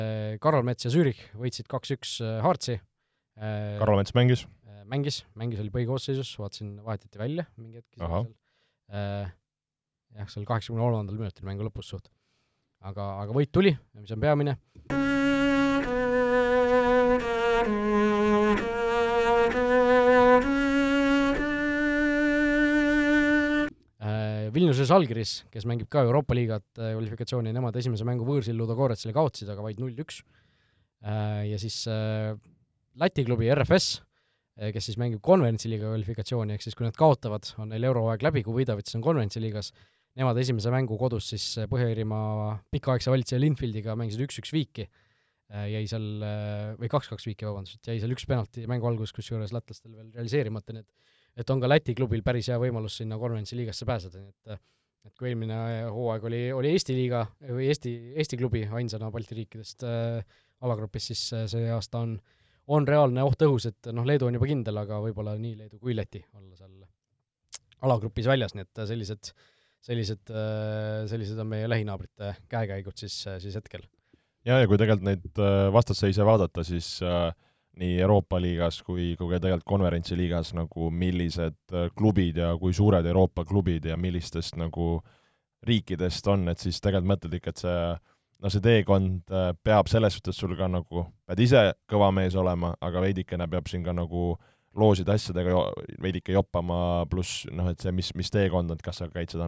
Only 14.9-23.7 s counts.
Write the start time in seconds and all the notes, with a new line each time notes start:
14.90 C#4
15.84 B3
17.20 A#3
17.65 G#3
18.59 A#3
19.52 B3
20.42 C#4
21.37 D4